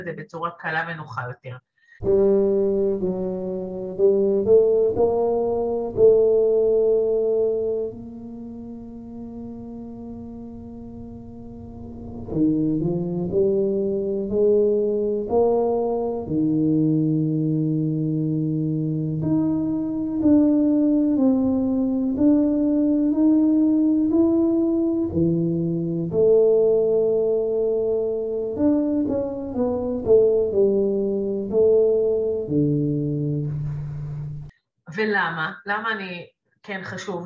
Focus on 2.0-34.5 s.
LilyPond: \new Staff \with { instrumentName = "tuba" } { \time 4/4 \tempo 4 = 61 g4 fis4 g8 a8 ais4 | a2 ais2~ | ais2~ ais8 dis8 f8 g8~ | g8 gis4 ais4 dis4.~ |
dis4. dis'4 d'4 c'8~ | c'8 d'4 dis'4 e'4 e8~ | e8 a2~ a8 d'8 cis'8 | b8 a8 g4 a4 d4 | }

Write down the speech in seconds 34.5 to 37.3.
ולמה? למה אני, כן חשוב